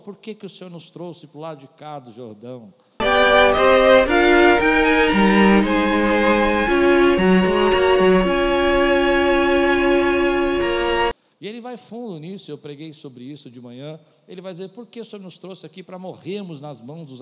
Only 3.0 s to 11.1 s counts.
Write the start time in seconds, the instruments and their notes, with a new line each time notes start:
3.00 cello B3, viola G4, violin D5 G5
3.52 cello C4, violin C5 D#5
4.06 cello D4, viola F4, violin A#4 F5
4.59 viola D#4, cello D#4, violin G5
4.84 violin G#5
5.09 cello G3, violin A#5
5.63 cello G#3, violin C5 G#5
6.67 cello C#4, viola F4, violin C#5
7.17 cello F#3, viola F#4, violin A#5
7.45 cello G#3
7.74 cello A#3
7.99 cello F#3
8.22 cello C#4, viola F4, violin G#5
10.60 cello A#3, violin A#5